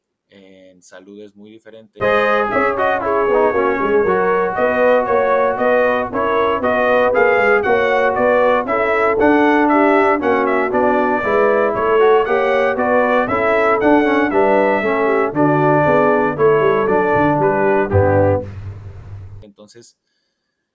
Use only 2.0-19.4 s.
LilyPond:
<<
  \new Staff \with { instrumentName = "trumpet" } { \time 4/4 \tempo 4 = 117 dis''4 e''8 dis''8 cis''2~ | cis''4 dis''4 cis''4 dis''4 | cis''4 dis''4 f''4 fis''4 | d''4 e''4 fis''4 e''4 |
fis''8 e''8 d''2 cis''4 | fis''4 d''4 e''4 fis''4 | e''2 d''2 | cis''4 d''4 b'4 g'4 | }
  \new Staff \with { instrumentName = "horn" } { \time 4/4 c''4 cis''4 gis'4 fis'8 gis'8 | ais'4 b'4 cis''4 b'4 | ais'4 b'2 cis''4 | b'4 a'2 g'4 |
fis'2 b'4 a'4 | cis''4 b'4 a'2 | b'4 a'8 g'8 fis'4 gis'4 | a'2 g'4 d'4 | }
  \new Staff \with { instrumentName = "trombone" } { \time 4/4 gis'4. fis'8 e'8 dis'8 cis'4 | fis'1 | e'4 fis'4 gis'4 fis'4~ | fis'4 e'4 d'2 |
cis'4 d'4 e'4. fis'8 | g'4 fis'4 e'4 d'8 cis'8 | d'4 cis'4 d'2 | e'4 d'2 b4 | }
  \new Staff \with { instrumentName = "tuba" } { \time 4/4 gis4 cis'4. b8 ais8 gis8 | fis4 b4 ais4 b4 | cis'4 b4 ais8 gis8 ais4 | b4 cis'4 d'2 |
ais4 b4 gis4 a4 | ais4 b4 cis'4 d'4 | g4 a4 d4 b4 | a8 g8 fis8 d8 g4 g,4 | }
>>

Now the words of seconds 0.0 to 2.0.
en salud es muy diferente.